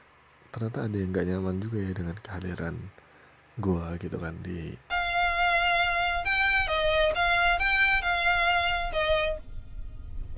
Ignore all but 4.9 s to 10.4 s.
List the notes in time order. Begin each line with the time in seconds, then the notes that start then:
4.90 F5
6.24 G5
6.67 D#5
7.15 F5
7.59 G5
8.02 F5
8.92 D#5